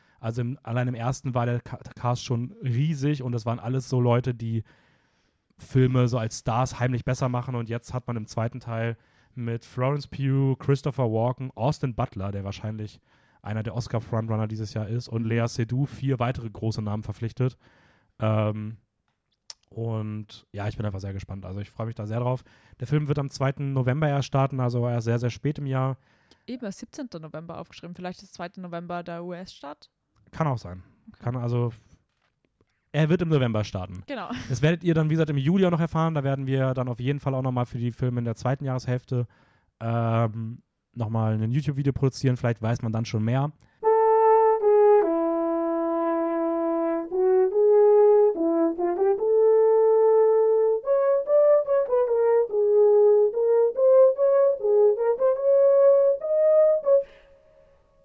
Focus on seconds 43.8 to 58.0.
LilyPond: \new Staff \with { instrumentName = "horn" } { \time 4/4 \tempo 4 = 145 a'2 gis'4 e'4~ | e'1 | fis'4 gis'2 e'4 | f'8 g'8 a'2.~ |
a'4 cis''4 d''4 cis''8 b'8 | ais'4 gis'2 ais'4 | c''4 cis''4 gis'4 ais'8 c''8 | cis''2 dis''4. cis''8 | }